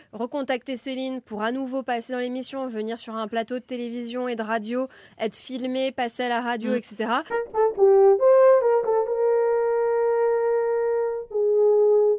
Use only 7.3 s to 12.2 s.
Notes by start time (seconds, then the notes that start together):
7.30 A#4
7.53 A4
7.77 G4
8.19 C5
8.61 A#4
8.84 A4
9.06 A#4
11.30 G#4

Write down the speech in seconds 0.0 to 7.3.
recontacter Céline pour à nouveau passer dans l'émission, venir sur un plateau de télévision et de radio, être filmé, passer à la radio, Mm. etc.